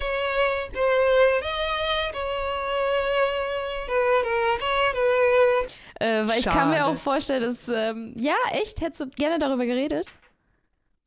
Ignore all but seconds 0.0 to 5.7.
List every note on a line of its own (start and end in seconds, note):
0.00 0.69 C#5
0.74 1.41 C5
1.41 2.12 D#5
2.13 3.88 C#5
3.88 4.23 B4
4.23 4.58 A#4
4.60 4.93 C#5
4.93 5.64 B4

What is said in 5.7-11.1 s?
äh, weil ich kann mir Schade. auch vorstellen, dass, ähm, ja, echt, hättest du gerne darüber geredet?